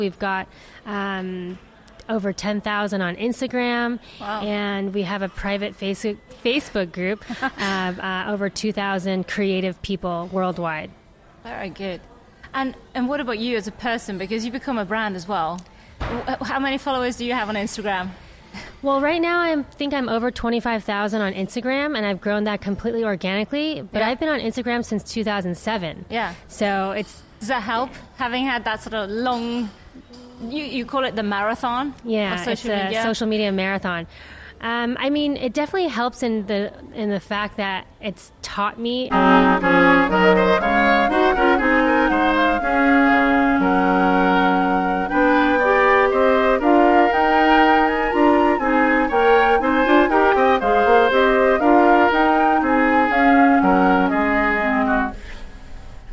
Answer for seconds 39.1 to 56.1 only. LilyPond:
<<
  \new Staff \with { instrumentName = "flute" } { \time 4/4 \tempo 4 = 120 gis'4 cis''4 dis''4 f''4 | fis''4 gis''4 fis''8 f''4.~ | f''4 fis''2. | g''2 dis''4 f''4 |
g''4. gis''8 ais''4 gis''4 | g''4 gis''4 g''4 f''4 | dis''4 f''4 g''4 gis''4 | f''4 fis''4 dis''2 | }
  \new Staff \with { instrumentName = "oboe" } { \time 4/4 dis'4 gis'4 ais'8 c''8 cis''4 | c''8 ais'8 gis'8 ais'8 c''4 gis'4~ | gis'4 ais'2. | b'4 d''4 c''4 ais'4~ |
ais'2. gis'4 | cis''4 c''4 ais'8 dis''8 c''4~ | c''4 ais'2 gis'4~ | gis'4 ais'4 gis'4. fis'8 | }
  \new Staff \with { instrumentName = "clarinet" } { \time 4/4 c'4 cis'4 fis4 gis4 | fis'8 f'8 dis'2 cis'4~ | cis'1 | d'4 g'2 f'4 |
dis'2 f'4 dis'4 | ais'4 dis'8 f'8 g'4 gis'4 | g'4 f'4 dis'2 | cis'2. c'4 | }
  \new Staff \with { instrumentName = "bassoon" } { \time 4/4 fis4 f4 dis4 cis4 | dis'8 cis'8 c'4 gis4 cis'4 | cis4 fis2. | b2 c'4 d'4 |
dis'2 d'4 c'4 | ais4 c'8 d'8 dis'8 c'8 gis8 ais8 | c'4 d'4 dis'4 c'4 | cis'4 fis4 gis2 | }
>>